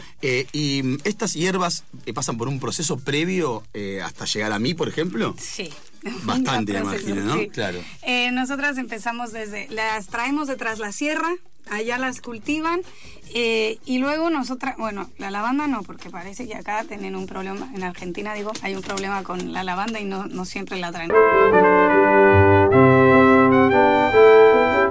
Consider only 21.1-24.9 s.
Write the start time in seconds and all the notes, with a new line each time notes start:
21.10 A3 E4 A4 C5
21.31 G3
21.51 F#3 D4 D5
21.63 C5
21.88 G3 G4 B4
22.31 G2
22.70 C3 C4 E5
23.12 C4
23.51 F#5
23.70 B3 D4 G5
24.09 A3 E4 A4
24.52 B3
24.71 C#4 G4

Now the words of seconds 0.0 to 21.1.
Ah, eh, ¿Y estas hierbas eh, pasan por un proceso previo eh, hasta llegar a mí, por ejemplo? Sí. Bastante, me Proceso, imagino, ¿no? sí. Claro. Eh, nosotras empezamos desde, las traemos detrás la sierra, allá las cultivan eh, y luego nosotras, bueno, la lavanda no, porque parece que acá tienen un problema, en Argentina digo, hay un problema con la lavanda y no, no siempre la traen